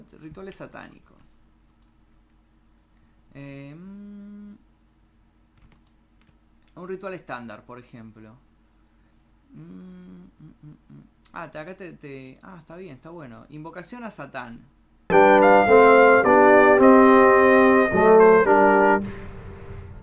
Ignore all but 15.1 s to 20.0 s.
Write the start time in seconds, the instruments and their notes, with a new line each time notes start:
15.10 tuba G3, trombone D4, horn B4, trumpet G5
15.42 trumpet F5
15.66 tuba A3, trombone C4, horn C5
16.22 tuba B3, trombone D4, horn G4, trumpet D5
16.78 trombone C4, tuba C4, trumpet D#5
17.91 tuba F#3, trombone A3, horn A4
18.18 trumpet C5
18.44 tuba G3, trombone D4, horn G4, trumpet A#4